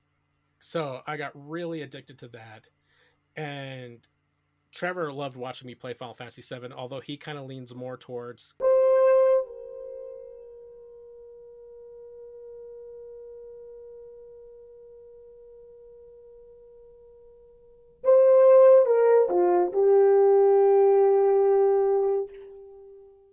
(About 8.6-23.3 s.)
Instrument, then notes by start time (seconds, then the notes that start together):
horn
8.60 C5
9.46 A#4
18.03 C5
18.85 A#4
19.29 F4
19.72 G4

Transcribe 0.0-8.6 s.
so i got really addicted to that. And trevor loved watching me play final fantasy 7 although he kind of leans more towards